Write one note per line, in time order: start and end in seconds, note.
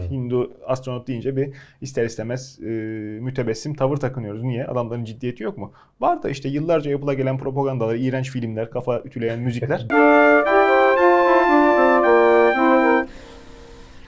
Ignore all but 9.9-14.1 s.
9.90 10.43 D4
9.90 10.43 A4
9.90 10.66 D5
9.90 10.43 F5
10.45 10.96 E4
10.45 10.95 G4
10.45 10.96 G5
10.66 11.45 C5
10.95 12.53 F4
10.95 11.22 F4
10.95 12.01 A5
11.25 11.47 E4
11.47 11.73 D4
11.47 12.54 D5
11.76 12.02 C4
12.02 12.53 A#3
12.02 13.07 G5
12.53 13.05 C4
12.53 13.06 E4
12.53 12.79 C5
12.79 13.05 A#4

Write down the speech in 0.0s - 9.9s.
Hindu astronot deyince bir ister istemez e, mütebessim tavır takınıyoruz. Niye? Adamların ciddiyeti yok mu? Var da işte yıllarca yapıla gelen propagandalar, iğrenç filmler, kafa ütüleyen müzikler.